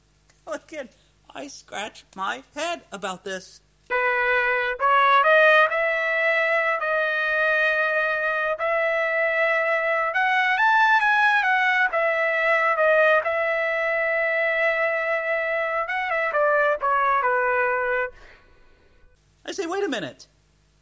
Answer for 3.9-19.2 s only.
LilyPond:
\new Staff \with { instrumentName = "trumpet" } { \time 4/4 \tempo 4 = 135 b'2 cis''4 dis''4 | e''2~ e''8 dis''4.~ | dis''2~ dis''8 e''4.~ | e''2 fis''4 a''4 |
gis''4 fis''4 e''2 | dis''4 e''2.~ | e''2. fis''8 e''8 | d''4 cis''4 b'2 | }